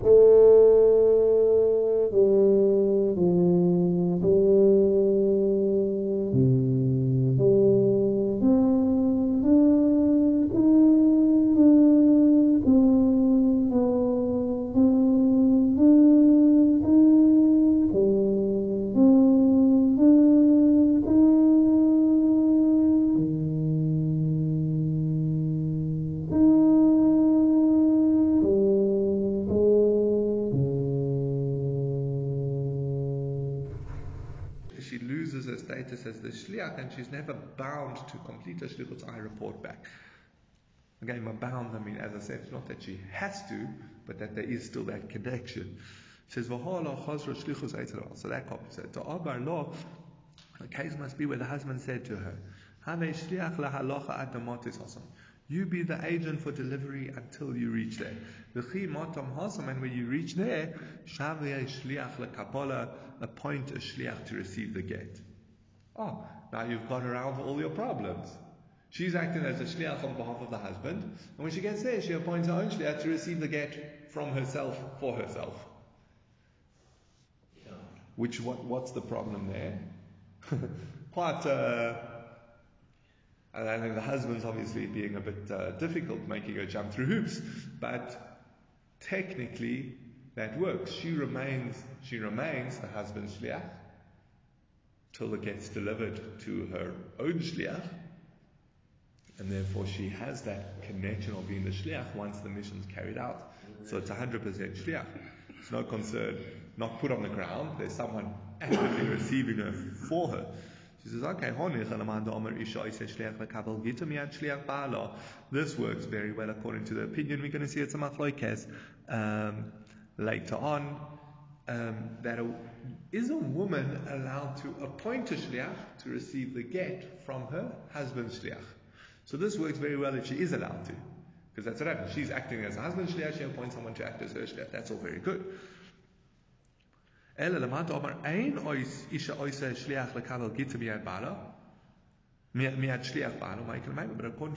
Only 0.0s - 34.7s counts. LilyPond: \new Staff \with { instrumentName = "tuba" } { \time 4/4 \tempo 4 = 57 a2 g4 f4 | g2 c4 g4 | c'4 d'4 dis'4 d'4 | c'4 b4 c'4 d'4 |
dis'4 g4 c'4 d'4 | dis'2 dis2~ | dis4 dis'2 g4 | gis4 cis2. | }